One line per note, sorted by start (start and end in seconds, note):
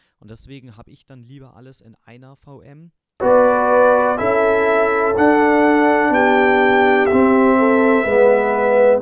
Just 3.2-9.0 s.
3.20 4.19 B3
3.20 4.17 F#4
3.20 4.17 B4
3.20 4.18 D5
4.17 5.16 C#4
4.17 5.14 E4
4.17 6.12 A4
4.17 5.14 E5
5.16 7.10 D4
5.16 6.10 D4
5.16 6.13 F#5
6.10 7.06 B3
6.10 7.58 G4
6.10 7.05 G5
7.05 8.06 C4
7.05 8.99 E5
7.12 8.04 C4
7.58 8.03 A4
8.03 9.01 G#3
8.03 9.02 B3
8.03 9.00 B4